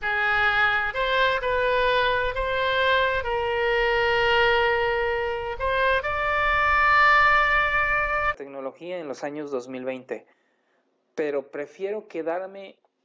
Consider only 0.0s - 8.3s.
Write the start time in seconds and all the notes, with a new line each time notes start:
0.01 G#4
0.94 C5
1.41 B4
2.34 C5
3.23 A#4
5.59 C5
6.02 D5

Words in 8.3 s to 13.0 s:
tecnología en los años 2020, pero prefiero quedarme